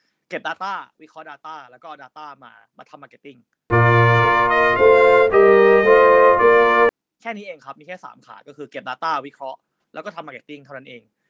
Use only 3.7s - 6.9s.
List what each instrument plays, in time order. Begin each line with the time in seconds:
3.70 tuba A#2, trombone F4, horn A#4, trumpet D5
4.22 tuba A#3
4.49 trumpet D#5
4.76 tuba A3, horn C5, trumpet F5
5.31 tuba G3, trombone G4, horn A#4, trumpet D#5
5.82 tuba A3, trombone F4, horn C5
6.38 tuba A#3, horn A#4, trumpet D5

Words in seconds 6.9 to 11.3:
แค่นี้เองครับ มีแค่ 3 ขาก็คือเก็บ Data วิเคราะห์ แล้วก็ทำ Marketing เท่านั้นเอง